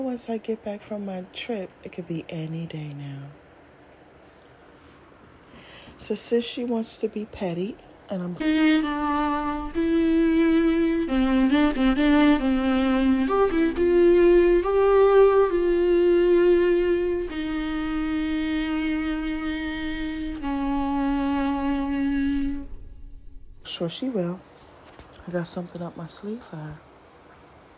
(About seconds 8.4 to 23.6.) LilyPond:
\new Staff \with { instrumentName = "viola" } { \time 4/4 \tempo 4 = 135 dis'4 d'2 e'4~ | e'2 c'4 d'8 c'8 | d'4 c'2 g'8 e'8 | f'2 g'2 |
f'1 | dis'1~ | dis'2. cis'4~ | cis'1 | }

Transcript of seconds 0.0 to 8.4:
once I get back from my trip, it could be any day now. So, since she wants to be petty, and I'm